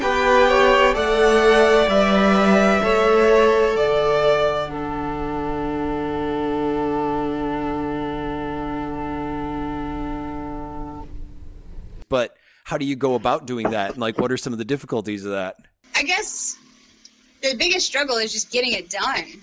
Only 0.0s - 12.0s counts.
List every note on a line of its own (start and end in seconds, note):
0.00 0.95 B3
0.00 0.93 G4
0.00 0.48 B4
0.00 0.94 G5
0.48 0.94 C#5
0.93 1.86 A3
0.93 1.87 A4
0.93 2.81 D5
0.93 1.89 F#5
1.86 2.80 G3
1.86 2.81 B4
1.86 3.73 E5
2.81 3.75 A3
2.81 4.67 A4
2.81 3.76 C#5
3.73 11.02 D3
3.73 4.70 D5
3.73 10.99 F#5
4.67 11.00 D4
4.67 11.03 A4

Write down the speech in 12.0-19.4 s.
but how do you go about doing that? And like what are some of the difficulties of that? I guess the biggest struggle is just getting it done.